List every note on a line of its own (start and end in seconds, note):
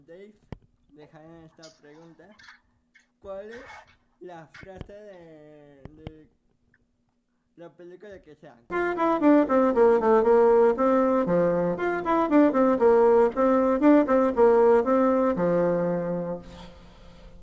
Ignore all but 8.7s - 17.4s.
8.70 8.96 F4
8.96 9.20 E4
9.20 9.46 D4
9.48 9.74 C4
9.74 10.00 A#3
10.00 10.23 A3
10.23 10.74 A#3
10.77 11.25 C4
11.25 11.77 F3
11.77 12.02 F4
12.04 12.29 E4
12.29 12.52 D4
12.52 12.78 C4
12.78 13.30 A#3
13.35 13.80 C4
13.80 14.05 D4
14.07 14.32 C4
14.35 14.84 A#3
14.84 15.35 C4
15.36 16.38 F3